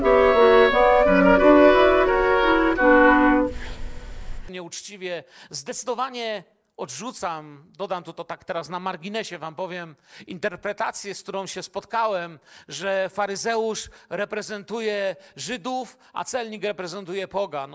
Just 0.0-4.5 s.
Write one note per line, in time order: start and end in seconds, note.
0.00 0.34 B3
0.00 0.36 G4
0.00 1.05 C#5
0.00 0.69 E5
0.34 0.68 A#3
0.34 0.69 F#4
0.69 1.04 B3
0.69 2.04 D5
1.04 1.37 F#3
1.04 1.39 C#4
1.04 1.23 B4
1.24 1.38 A#4
1.37 1.73 D4
1.37 2.40 F#4
1.37 2.06 B4
1.73 2.07 E4
2.04 2.78 F#4
2.04 2.75 A#4
2.04 2.73 C#5
2.42 2.76 E4
2.76 3.47 B3
2.76 3.49 D4
2.76 3.45 F#4
2.76 3.46 B4